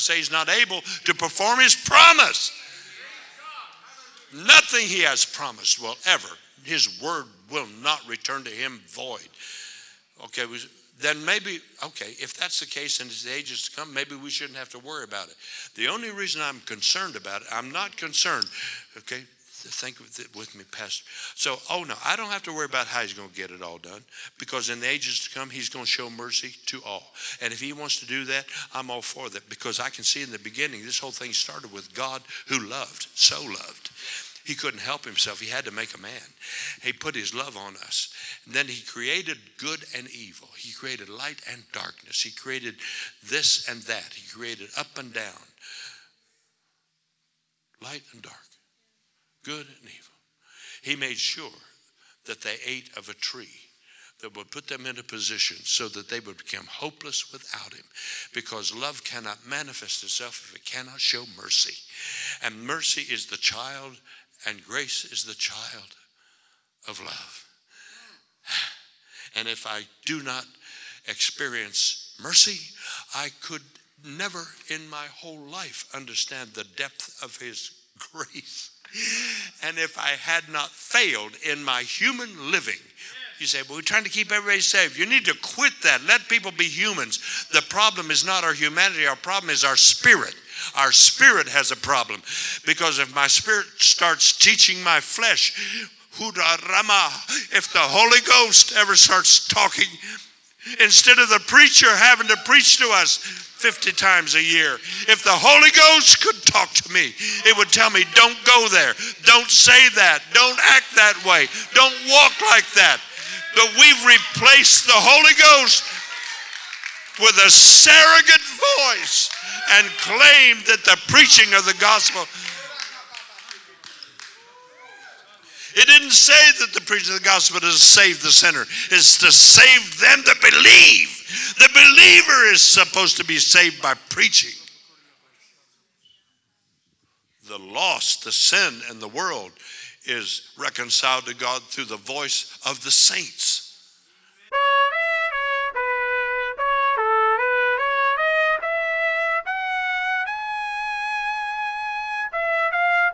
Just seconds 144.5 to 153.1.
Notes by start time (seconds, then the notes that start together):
144.52 C#5
144.91 E5
145.31 C#5
145.75 B4
146.57 C#5
146.97 A4
147.37 B4
147.78 C#5
148.17 D#5
148.61 E5
149.45 F#5
150.26 G#5
152.32 E5
152.71 F5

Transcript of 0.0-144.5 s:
say He's not able to perform His promise. Nothing He has promised will ever, His word will not return to Him void. Okay, then maybe, okay, if that's the case it's the ages to come, maybe we shouldn't have to worry about it. The only reason I'm concerned about it, I'm not concerned, okay, think with me, Pastor. So, oh no, I don't have to worry about how he's going to get it all done because in the ages to come, he's going to show mercy to all. And if he wants to do that, I'm all for that because I can see in the beginning, this whole thing started with God who loved, so loved. He couldn't help himself. He had to make a man. He put his love on us. And then he created good and evil. He created light and darkness. He created this and that. He created up and down, light and dark good and evil. He made sure that they ate of a tree that would put them in a position so that they would become hopeless without him because love cannot manifest itself if it cannot show mercy. And mercy is the child, and grace is the child of love. And if I do not experience mercy, I could never in my whole life understand the depth of his grace. And if I had not failed in my human living, you say, well, we're trying to keep everybody safe. You need to quit that. Let people be humans. The problem is not our humanity, our problem is our spirit. Our spirit has a problem. Because if my spirit starts teaching my flesh, if the Holy Ghost ever starts talking, instead of the preacher having to preach to us, 50 times a year. If the Holy Ghost could talk to me, it would tell me, don't go there. Don't say that. Don't act that way. Don't walk like that. But we've replaced the Holy Ghost with a surrogate voice and claimed that the preaching of the gospel It didn't say that the preaching of the gospel is to save the sinner. It's to save them that believe. The believer is supposed to be saved by preaching. The lost, the sin, and the world is reconciled to God through the voice of the saints.